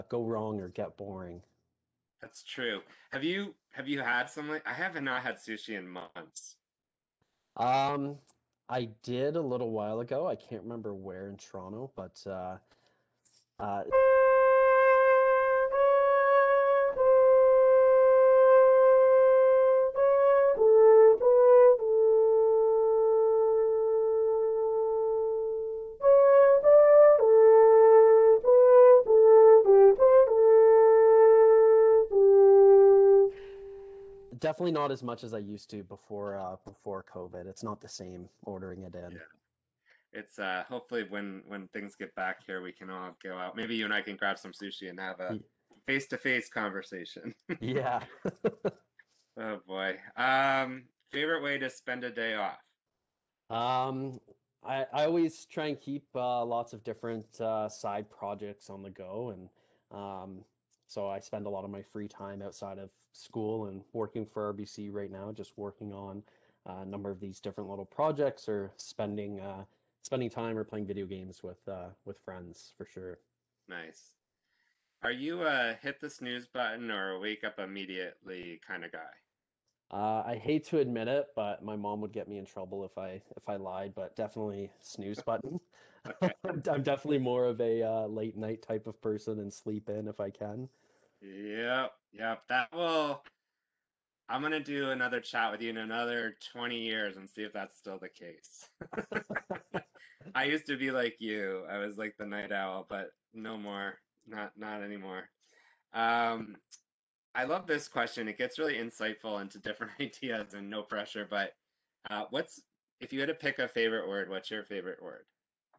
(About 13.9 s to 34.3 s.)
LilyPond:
\new Staff \with { instrumentName = "horn" } { \time 4/4 \tempo 4 = 99 c''2. cis''4~ | cis''4 c''2.~ | c''2 cis''4 a'4 | b'4 a'2.~ |
a'1 | cis''4 d''4 a'2 | b'4 a'4 g'8 c''8 a'4~ | a'2 g'2 | }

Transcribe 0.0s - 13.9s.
go wrong or get boring. That's true. Have you have you had some I have not had sushi in months. Um, I did a little while ago. I can't remember where in Toronto, but uh, uh,